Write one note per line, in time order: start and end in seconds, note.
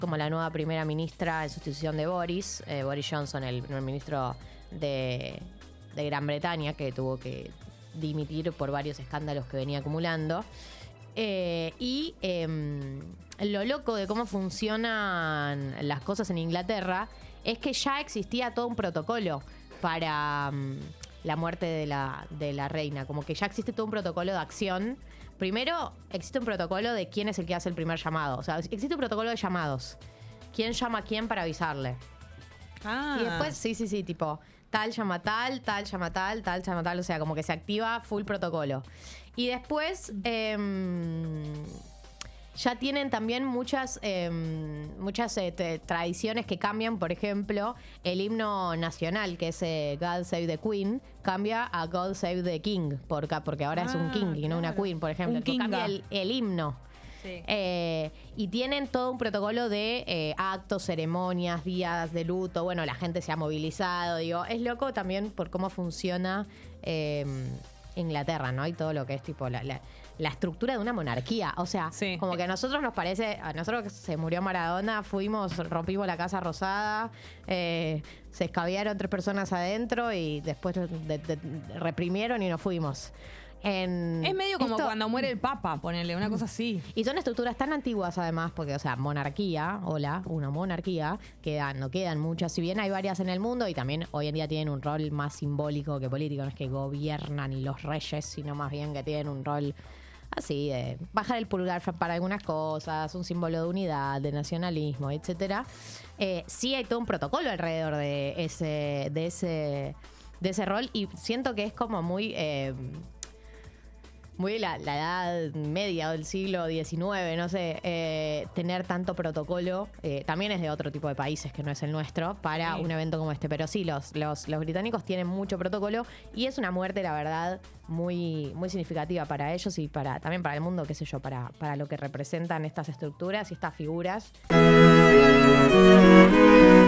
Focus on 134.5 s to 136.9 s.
134.50 135.10 E3
134.50 135.72 B3
134.50 135.69 G#4
134.50 135.68 E5
135.14 135.72 C#3
135.68 136.30 F#3
135.68 136.31 A#3
135.68 135.99 F#4
135.68 135.98 D#5
135.98 136.28 E4
135.98 136.28 C#5
136.28 136.60 G#3
136.28 136.88 B3
136.28 136.88 D#4
136.28 136.88 B4
136.61 136.88 F#3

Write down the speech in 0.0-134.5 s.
como la nueva primera ministra en sustitución de Boris, Boris Johnson, el primer ministro de, de Gran Bretaña, que tuvo que dimitir por varios escándalos que venía acumulando. Eh, y em, lo loco de cómo funcionan las cosas en Inglaterra es que ya existía todo un protocolo para mm, la muerte de la, de la reina. Como que ya existe todo un protocolo de acción. Primero, existe un protocolo de quién es el que hace el primer llamado. O sea, existe un protocolo de llamados. ¿Quién llama a quién para avisarle? Ah. Y después, sí, sí, sí, tipo, tal llama tal, tal llama tal, tal llama tal, o sea, como que se activa full protocolo. Y después, em, ya tienen también muchas, em, muchas eh, te- tradiciones que cambian, por ejemplo, el himno nacional, que es eh, God Save the Queen, cambia a God Save the King, porque, porque ahora es un Ah, king y no una queen, por ejemplo. Kinga. cambia el, el himno. Sí. Eh, y tienen todo un protocolo de eh, actos, ceremonias, días de luto. Bueno, la gente se ha movilizado. Digo, es loco también por cómo funciona eh, Inglaterra, ¿no? Y todo lo que es tipo la, la- la estructura de una monarquía. O sea, Sí. como que a nosotros nos parece, a nosotros que se murió Maradona, fuimos, rompimos la Casa Rosada, eh, se escabearon tres personas adentro y después de- de- reprimieron y nos fuimos. En Es medio como esto- cuando muere el Papa, ponerle una cosa así. y son estructuras tan antiguas además, porque, o sea, monarquía, hola, una monarquía, quedan, no quedan muchas, si bien hay varias en el mundo y también hoy en día tienen un rol más simbólico que político, no es que gobiernan los reyes, sino más bien que tienen un rol así de bajar el pulgar para algunas cosas, un símbolo de unidad, de nacionalismo, etcétera. Eh, sí hay todo un protocolo alrededor de ese, de ese, de ese rol y siento que es como muy eh, muy de la, la edad media o del siglo XIX, no sé, eh, tener tanto protocolo, eh, también es de otro tipo de países que no es el nuestro, para Sí. un evento como este. Pero sí, los, los, los británicos tienen mucho protocolo y es una muerte, la verdad, muy, muy significativa para ellos y para también para el mundo, qué sé yo, para, para lo que representan estas estructuras y estas figuras